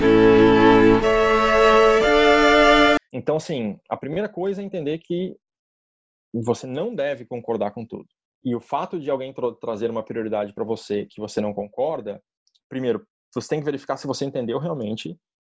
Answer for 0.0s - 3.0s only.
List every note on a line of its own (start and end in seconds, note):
0.00 1.00 A2
0.00 1.01 C#4
0.00 1.00 E4
0.00 1.00 A4
1.00 2.00 A3
1.00 2.98 A4
1.00 2.00 C#5
1.00 2.02 E5
2.00 2.98 D4
2.00 2.98 D5
2.00 2.98 F5